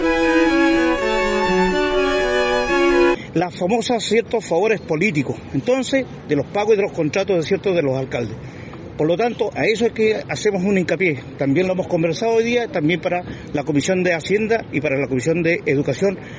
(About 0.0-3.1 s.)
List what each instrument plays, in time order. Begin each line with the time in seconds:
0.00 viola E4, cello E4, violin B4 G#5
0.25 cello D#4
0.48 cello C#4, violin C#5
0.75 cello B3
0.98 cello A3, viola F#4, violin A5
1.21 cello G#3
1.47 cello F#3
1.70 cello D4, violin D5
1.94 cello C#4, violin G#5
2.21 cello B3
2.67 cello C#4, viola F4, violin C#5
2.91 violin B4